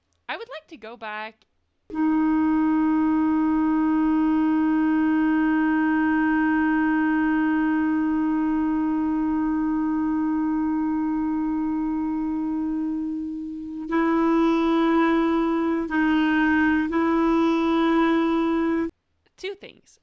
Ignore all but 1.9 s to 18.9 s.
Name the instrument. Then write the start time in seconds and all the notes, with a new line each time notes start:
clarinet
1.90 D#4
13.89 E4
15.89 D#4
16.89 E4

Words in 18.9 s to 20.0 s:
two things.